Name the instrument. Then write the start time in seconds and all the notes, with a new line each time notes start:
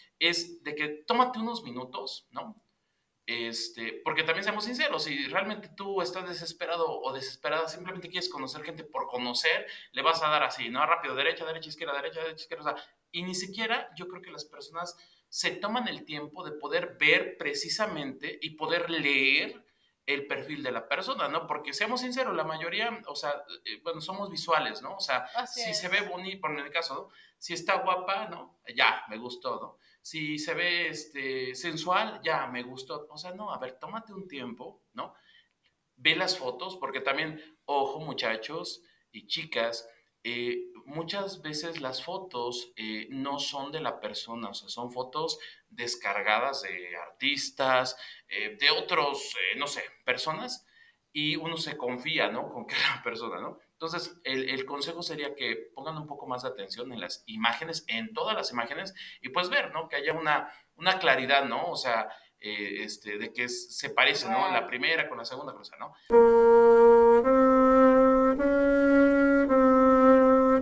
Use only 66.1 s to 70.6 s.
bassoon
66.10 A#3
67.22 C4
68.37 C#4
69.48 C4